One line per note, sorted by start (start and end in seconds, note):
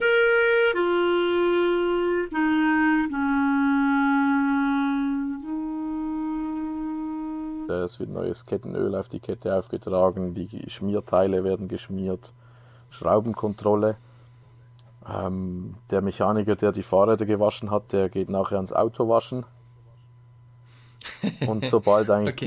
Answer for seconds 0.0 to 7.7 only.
0.00 0.73 A#4
0.73 2.27 F4
2.31 3.08 D#4
3.09 5.39 C#4
5.39 7.69 D#4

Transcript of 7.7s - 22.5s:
Äh, es wird neues Kettenöl auf die Kette aufgetragen, die Schmierteile werden geschmiert, Schraubenkontrolle. Ähm, der Mechaniker, der die Fahrräder gewaschen hat, der geht nachher ans Auto waschen. Und sobald eigentlich okay.